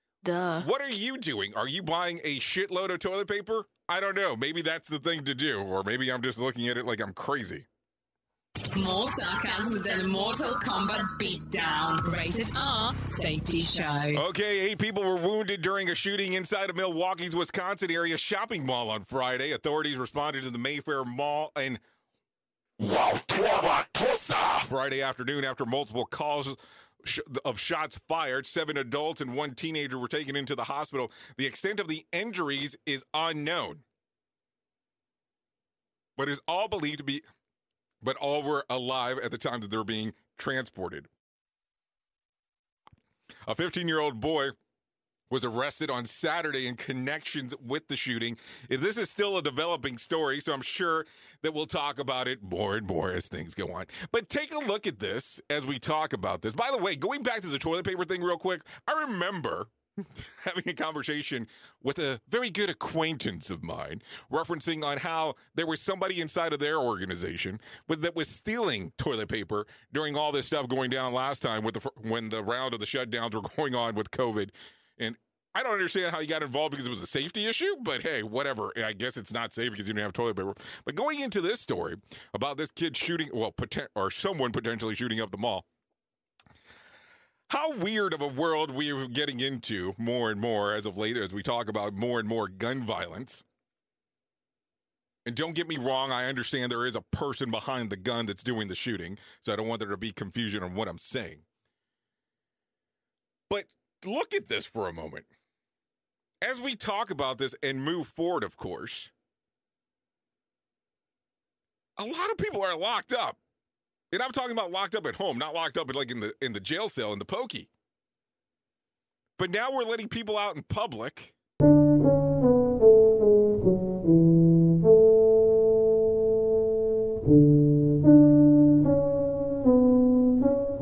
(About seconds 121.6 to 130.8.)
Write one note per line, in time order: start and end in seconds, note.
121.60 122.00 D4
122.03 122.41 C#4
122.41 122.80 B3
122.80 123.19 A3
123.19 123.59 G#3
123.64 124.04 F#3
124.04 124.83 E3
124.83 127.23 A3
127.26 128.03 D3
128.03 128.83 D4
128.84 129.64 C#4
129.64 130.40 B3
130.40 130.80 C#4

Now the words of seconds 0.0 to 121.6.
Duh. What are you doing? Are you buying a shitload of toilet paper? I don't know. Maybe that's the thing to do, or maybe I'm just looking at it like I'm crazy. More sarcasm than a Mortal Kombat beatdown. Rated R Safety Show. Okay, eight people were wounded during a shooting inside of Milwaukee's Wisconsin area shopping mall on Friday. Authorities responded to the Mayfair Mall in Friday afternoon after multiple calls of shots fired. Seven adults and one teenager were taken into the hospital. The extent of the injuries is unknown, but is all believed to be but all were alive at the time that they were being transported. A 15 year old boy was arrested on Saturday in connections with the shooting. This is still a developing story, so I'm sure that we'll talk about it more and more as things go on. But take a look at this as we talk about this. By the way, going back to the toilet paper thing real quick, I remember having a conversation with a very good acquaintance of mine, referencing on how there was somebody inside of their organization with, that was stealing toilet paper during all this stuff going down last time with the when the round of the shutdowns were going on with COVID. And I don't understand how you got involved because it was a safety issue, but hey, whatever. I guess it's not safe because you didn't have toilet paper. But going into this story about this kid shooting, well, poten- or someone potentially shooting up the mall. How weird of a world we're getting into more and more as of late as we talk about more and more gun violence. And don't get me wrong, I understand there is a person behind the gun that's doing the shooting, so I don't want there to be confusion on what I'm saying. But look at this for a moment. As we talk about this and move forward, of course, a lot of people are locked up. And I'm talking about locked up at home, not locked up like in the in the jail cell in the pokey. But now we're letting people out in public